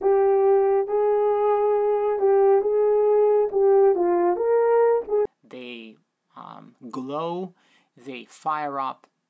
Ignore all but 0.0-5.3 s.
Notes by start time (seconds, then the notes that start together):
0.01 G4
0.87 G#4
2.19 G4
2.61 G#4
3.51 G4
3.95 F4
4.36 A#4
5.08 G#4